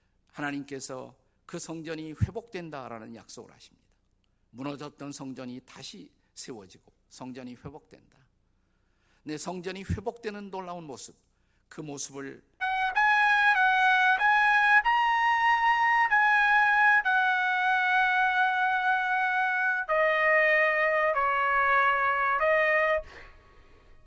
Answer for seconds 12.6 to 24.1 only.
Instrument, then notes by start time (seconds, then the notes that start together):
trumpet
12.60 F#5
12.94 G#5
13.55 F#5
14.18 G#5
14.84 A#5
16.09 G#5
17.04 F#5
19.88 D#5
21.14 C#5
22.39 D#5